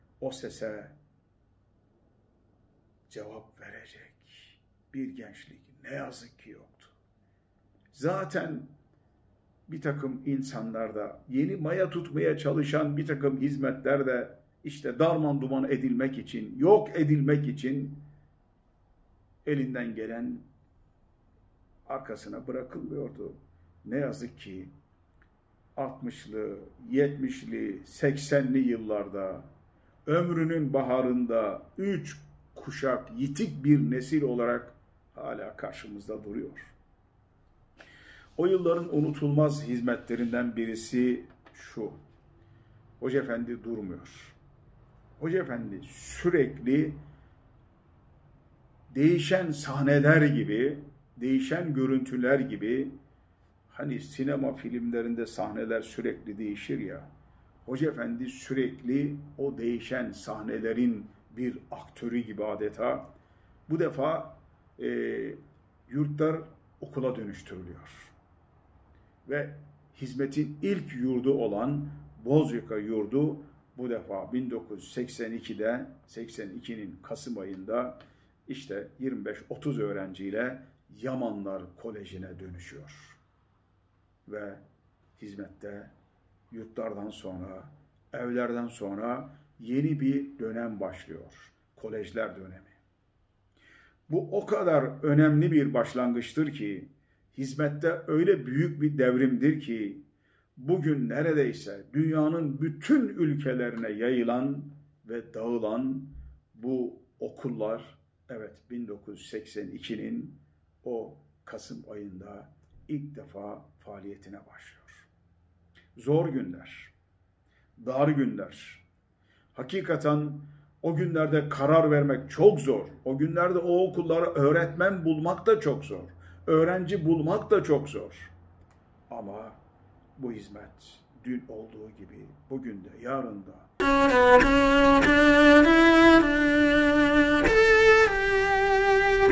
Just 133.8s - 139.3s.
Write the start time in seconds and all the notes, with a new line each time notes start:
133.80 C#4
134.10 B3
134.42 C#4
135.05 D4
135.64 E4
136.21 D4
137.47 A4
138.07 G4